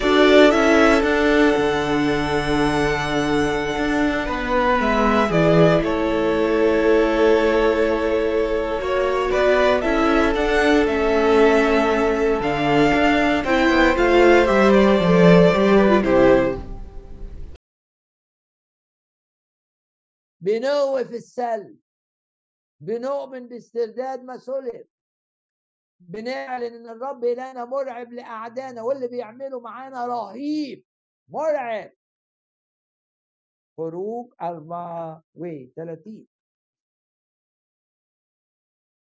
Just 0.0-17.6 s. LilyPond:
<<
  \new Staff \with { instrumentName = "violin" } { \time 4/4 \tempo 4 = 116 d''4 e''4 fis''2~ | fis''1~ | fis''4~ fis''16 e''4 d''4 cis''8.~ | cis''1~ |
cis''2 d''4 e''4 | fis''4 e''2. | f''2 g''4 f''4 | e''8 d''2~ d''8 c''4 | }
  \new Staff \with { instrumentName = "violin" } { \time 4/4 a'1~ | a'1~ | a'16 b'2 gis'4 a'8.~ | a'1~ |
a'4 cis''4 b'4 a'4~ | a'1~ | a'2 c''2~ | c''2~ c''8 b'8 g'4 | }
  \new Staff \with { instrumentName = "viola" } { \time 4/4 fis'4 e'4 d'2~ | d'1~ | d'4~ d'16 b4 e'4.~ e'16~ | e'1~ |
e'4 fis'2 e'4 | d'4 cis'2. | d'2 e'4 f'4 | g'4 a'4 g'8. f'16 e'4 | }
  \new Staff \with { instrumentName = "cello" } { \time 4/4 d'4 cis'4 d'4 d4~ | d2.~ d16 d'8.~ | d'16 b4 gis4 e4 a8.~ | a1~ |
a4 ais4 b4 cis'4 | d'4 a2. | d4 d'4 c'8 b8 a4 | g4 f4 g4 c4 | }
>>